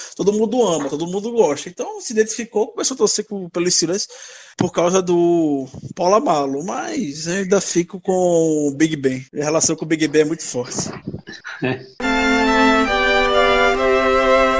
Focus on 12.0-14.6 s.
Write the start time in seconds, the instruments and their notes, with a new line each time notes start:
12.00 cello A3, viola C4, violin F5 A5
12.46 violin E5
12.84 cello B3, viola G4, violin D5 G5
13.33 violin F5
13.73 cello C4, violin C5 E5